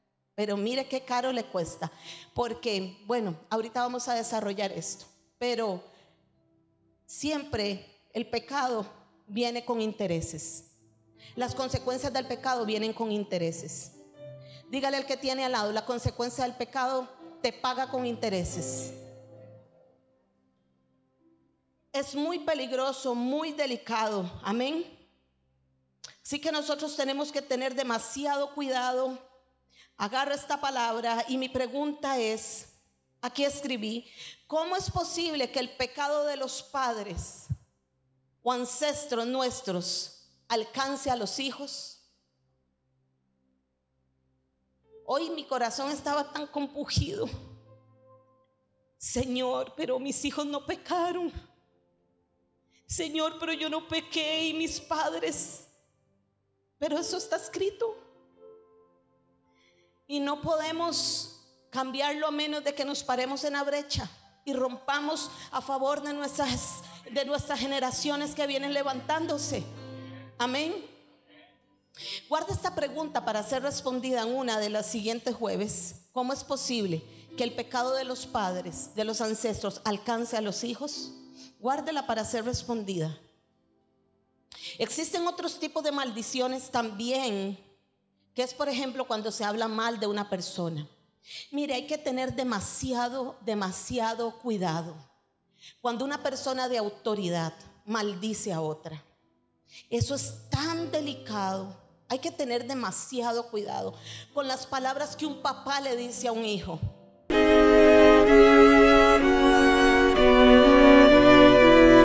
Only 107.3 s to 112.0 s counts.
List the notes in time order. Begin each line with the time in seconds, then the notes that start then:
107.30 C4 D#4 G#4 D#5
108.26 C#4 E5
109.19 A#3 F#4 F#5
110.15 B3 D5
110.62 C#4
111.10 B2 D4 B4
111.61 E4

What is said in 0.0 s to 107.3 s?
Pero mire qué caro le cuesta. Porque, bueno, ahorita vamos a desarrollar esto. Pero siempre el pecado viene con intereses. Las consecuencias del pecado vienen con intereses. Dígale al que tiene al lado, la consecuencia del pecado te paga con intereses. Es muy peligroso, muy delicado. Amén. Así que nosotros tenemos que tener demasiado cuidado. Agarra esta palabra y mi pregunta es, aquí escribí, ¿cómo es posible que el pecado de los padres o ancestros nuestros alcance a los hijos? Hoy mi corazón estaba tan compugido. Señor, pero mis hijos no pecaron. Señor, pero yo no pequé y mis padres. Pero eso está escrito. Y no podemos cambiarlo a menos de que nos paremos en la brecha y rompamos a favor de nuestras de nuestras generaciones que vienen levantándose. Amén. Guarda esta pregunta para ser respondida en una de las siguientes jueves. ¿Cómo es posible que el pecado de los padres, de los ancestros, alcance a los hijos? Guárdela para ser respondida. Existen otros tipos de maldiciones también, que es por ejemplo cuando se habla mal de una persona. Mire, hay que tener demasiado, demasiado cuidado. Cuando una persona de autoridad maldice a otra, eso es tan delicado. Hay que tener demasiado cuidado con las palabras que un papá le dice a un hijo.